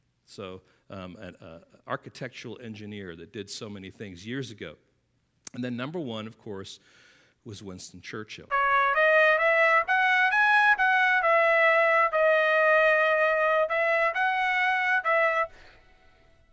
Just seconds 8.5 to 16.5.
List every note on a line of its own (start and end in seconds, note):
8.50 8.94 C#5
8.94 9.38 D#5
9.38 9.83 E5
9.87 10.31 F#5
10.31 10.76 G#5
10.78 11.22 F#5
11.22 12.11 E5
12.11 13.69 D#5
13.69 14.14 E5
14.14 15.04 F#5
15.04 15.49 E5